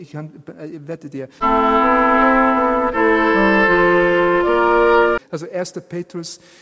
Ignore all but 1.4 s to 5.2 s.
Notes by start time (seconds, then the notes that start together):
1.40 A3 C4 E4 A4
1.80 B3
2.19 C4
2.53 B3
2.92 A3 E4 A4 C5
3.33 G3
3.66 F3 F4
4.42 A#3 A#4 D5